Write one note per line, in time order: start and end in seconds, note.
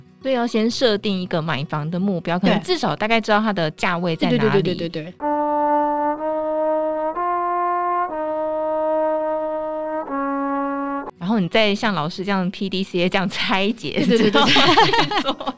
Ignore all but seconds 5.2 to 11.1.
5.20 6.17 D4
6.17 7.14 D#4
7.14 8.09 F4
8.09 10.06 D#4
10.07 11.05 C#4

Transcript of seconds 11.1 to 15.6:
然后你再像老师这样 PDCA 这样拆解，对对对。